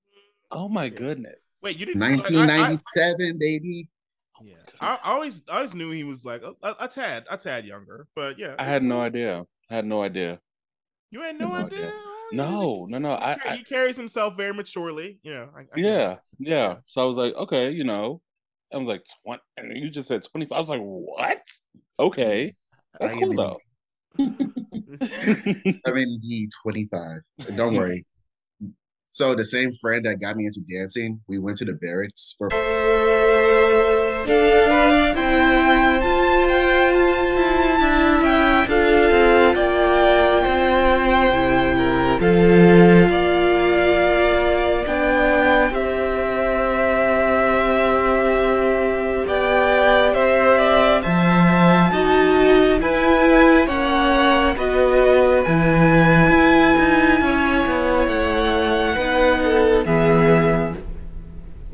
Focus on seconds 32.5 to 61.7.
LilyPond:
<<
  \new Staff \with { instrumentName = "violin" } { \time 4/4 \tempo 4 = 68 e''2 f''4 g''4 | a''8 g''8 a''4. g''8 f''4 | g''2. f''4~ | f''2 g''4 e''4~ |
e''2. g''4 | e''4 a''2 gis''4 | fis''4 dis''4 gis''2~ | gis''4 fis''2 e''4 | }
  \new Staff \with { instrumentName = "violin" } { \time 4/4 c''2 a'8 b'16 d''16 c''4~ | c''2 e''4 a'4 | d''4 c''4. ais'8 a'4 | d''2. c''4~ |
c''2. d''4 | c''8 d''8 e''4 dis''4 b'4 | cis''4 b'2. | cis''2 b'8 a'8 gis'4 | }
  \new Staff \with { instrumentName = "viola" } { \time 4/4 a'2 d'4 e'4 | f'2 e'4 f'4~ | f'2 e'4 f'4~ | f'2 d'4 g'4~ |
g'1~ | g'4 c''4 fis'4 e'4 | cis'4 fis'4 e'2~ | e'2 dis'4 b4 | }
  \new Staff \with { instrumentName = "cello" } { \time 4/4 a2 d'4 c'4 | f'4. e'8 d'8 cis'8 d'8 c'8 | ais4 c'4 c4 f4 | ais2 b4 c'4~ |
c'2. b4 | c'4 f4 dis'4 e'4 | ais4 b4 e4 e'8 dis'8 | cis'8 b8 a4 b4 e4 | }
>>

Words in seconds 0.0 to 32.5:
Oh my goodness. Wait, you didn't 1997, I, I, baby. Yeah, I, I always I always knew he was like a, a, a tad a tad younger, but yeah, I it's had no idea. I had no idea. You had no no idea. idea. No, no, no. He, I, ca- I he carries himself very maturely. You know. I, I get it. yeah, yeah. So I was like, okay, you know, I was like twenty. And you just said twenty five. I was like, what? Okay, that's I cool am though. I'm in the 25. Don't worry. So the same friend that got me into dancing, we went to the barracks for